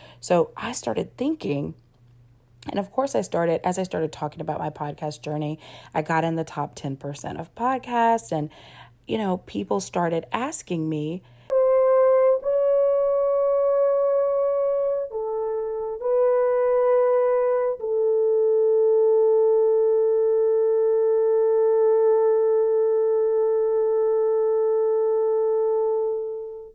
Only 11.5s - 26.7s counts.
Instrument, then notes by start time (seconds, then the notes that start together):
horn
11.50 C5
12.42 C#5
15.11 A4
16.00 B4
17.79 A4